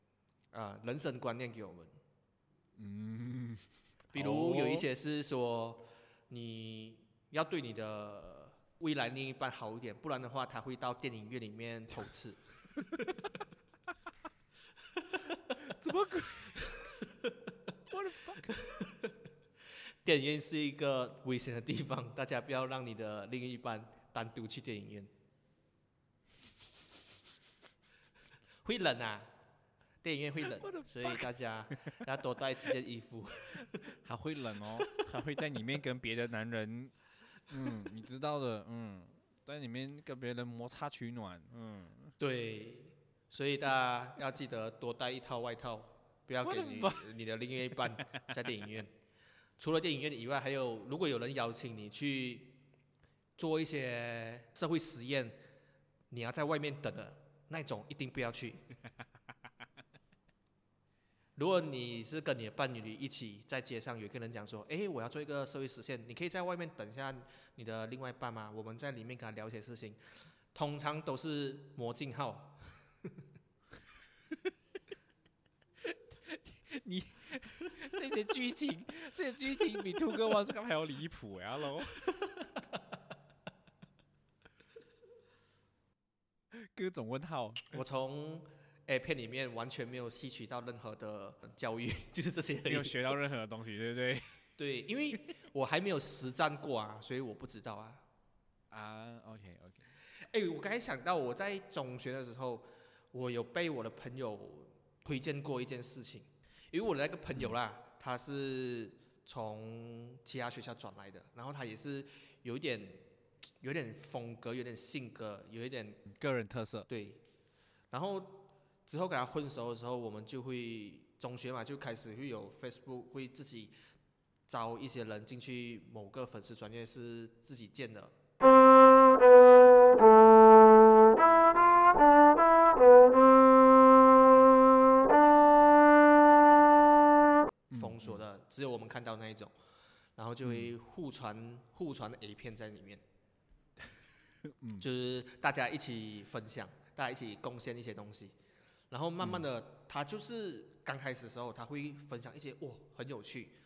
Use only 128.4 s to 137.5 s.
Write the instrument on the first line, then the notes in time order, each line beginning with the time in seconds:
trombone
128.41 C4
129.19 B3
129.99 A3
131.17 E4
131.55 F4
131.97 D4
132.36 E4
132.76 B3
133.12 C4
135.10 D4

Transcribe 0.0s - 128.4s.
啊、呃人生观念给我们。嗯，比如哦有一些是说，你要对你的未来另一半好一点，不然的话他会到电影院里面偷吃。什么鬼？What the fuck？电影院是一个危险的地方， 大家不要让你的另一半单独去电影院。会冷啊，电影院会冷，所以大家要多带几件衣服。他会冷哦，他会在里面跟别的男人，嗯，你知道的，嗯，在里面跟别人摩擦取暖，嗯，对，所以大家要记得多带一套外套，不要给你你的另一半在电影院。除了电影院以外，还有如果有人邀请你去做一些社会实验，你要在外面等的那种，一定不要去。如果你是跟你的伴侣一起在街上，有一个人讲说：“哎，我要做一个社会实现，你可以在外面等一下你的另外一半吗？我们在里面跟他聊一些事情。”通常都是魔镜号。你这些剧情，这些剧情比《兔哥王子》还要离谱呀喽！各种 问号，我从 A 片里面完全没有吸取到任何的教育，就是这些没有学到任何的东西，对不对？对，因为我还没有实战过啊，所以我不知道啊。啊，OK OK，哎，我刚才想到，我在中学的时候，我有被我的朋友推荐过一件事情，因为我的那个朋友啦，他是从其他学校转来的，然后他也是有一点，有点风格，有点性格，有一点个人特色，对，然后 之后跟他混熟的时候，我们就会中学嘛，就开始会有 Facebook 会自己 招一些人进去某个粉丝专业是自己建的。